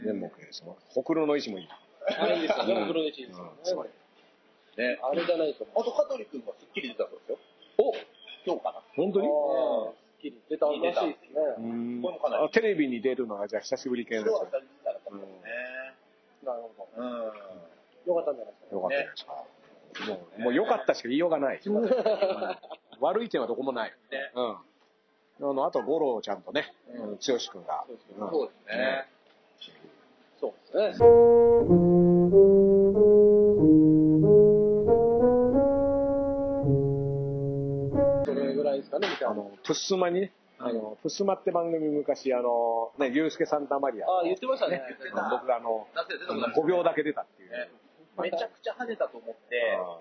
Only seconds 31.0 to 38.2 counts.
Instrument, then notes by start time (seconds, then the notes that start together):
tuba
31.00 A#3
31.68 F3
32.31 G3
32.93 G#3
33.58 D#3
34.22 G#3
34.87 A#3
35.19 B3
35.52 C#4
36.63 C#3
37.94 C#4